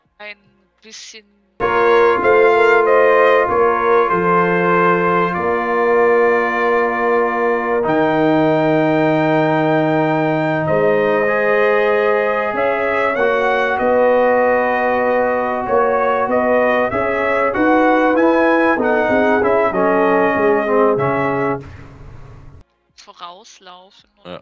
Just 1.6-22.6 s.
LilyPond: <<
  \new Staff \with { instrumentName = "trumpet" } { \time 4/4 \tempo 4 = 96 cis''4 f''4 dis''4 cis''4 | c''2 d''2~ | d''2 g''2~ | g''2~ g''8 dis''4.~ |
dis''4. e''4 fis''4 dis''8~ | dis''2~ dis''8 cis''4 dis''8~ | dis''8 e''4 fis''4 gis''4 fis''8~ | fis''8 e''8 dis''2 e''4 | }
  \new Staff \with { instrumentName = "horn" } { \time 4/4 ais'4 c''8 ais'8 c''4 ais'4 | a'2 ais'2~ | ais'1~ | ais'2~ ais'8 c''4.~ |
c''4. cis''2 b'8~ | b'2~ b'8 cis''4 b'8~ | b'8 cis''4 b'2 a'8 | gis'4 a'4 gis'2 | }
  \new Staff \with { instrumentName = "trombone" } { \time 4/4 f'1~ | f'1~ | f'2 dis'2~ | dis'2.~ dis'8 gis'8~ |
gis'2~ gis'8 fis'4.~ | fis'1~ | fis'8 gis'4 fis'4 e'4 dis'8~ | dis'8 e'8 cis'4. c'8 cis'4 | }
  \new Staff \with { instrumentName = "tuba" } { \time 4/4 ais4 a2 ais4 | f2 ais2~ | ais2 dis2~ | dis2~ dis8 gis4.~ |
gis4. cis'4 ais4 b8~ | b2~ b8 ais4 b8~ | b8 cis'4 dis'4 e'4 b8 | c'8 cis'8 fis4 gis4 cis4 | }
>>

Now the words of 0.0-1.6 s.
ein bisschen